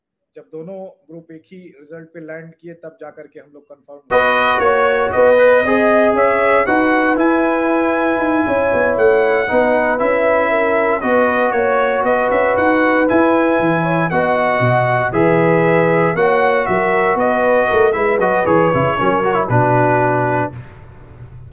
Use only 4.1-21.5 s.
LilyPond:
<<
  \new Staff \with { instrumentName = "trumpet" } { \time 4/4 \tempo 4 = 117 dis''4 cis''4 dis''2 | e''4 fis''4 gis''2~ | gis''4. fis''2 e''8~ | e''4. dis''4 cis''4 dis''8 |
e''8 fis''4 gis''2 fis''8~ | fis''4. e''2 fis''8~ | fis''8 e''4 dis''4. e''8 dis''8 | cis''2 b'2 | }
  \new Staff \with { instrumentName = "horn" } { \time 4/4 b'4 cis''4 b'4 dis''4 | cis''4 b'2.~ | b'8 cis''2 b'4.~ | b'8 ais'4 b'4 cis''4 b'8~ |
b'2. cis''8 dis''8~ | dis''4. b'2 cis''8~ | cis''8 ais'4 b'4 ais'8 b'4~ | b'4 ais'4 fis'2 | }
  \new Staff \with { instrumentName = "trombone" } { \time 4/4 fis'2~ fis'8 b'8 gis'4~ | gis'4 fis'4 e'2~ | e'2~ e'8 dis'4 e'8~ | e'4. fis'2~ fis'8~ |
fis'4. e'2 fis'8~ | fis'4. gis'2 fis'8~ | fis'2. e'8 fis'8 | gis'8 e'8 cis'8 fis'16 e'16 d'2 | }
  \new Staff \with { instrumentName = "tuba" } { \time 4/4 b4 ais4 b4 c'4 | cis'4 dis'4 e'2 | dis'8 cis'8 b8 a4 b4 cis'8~ | cis'4. b4 ais4 b8 |
cis'8 dis'4 e'4 e4 b8~ | b8 b,4 e2 ais8~ | ais8 fis4 b4 a8 gis8 fis8 | e8 cis8 fis4 b,2 | }
>>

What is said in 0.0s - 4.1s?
जब दोनों ग्रुप एक ही रिज़ल्ट पे लैंड किए, तब जाकर के हम लोग कंफर्म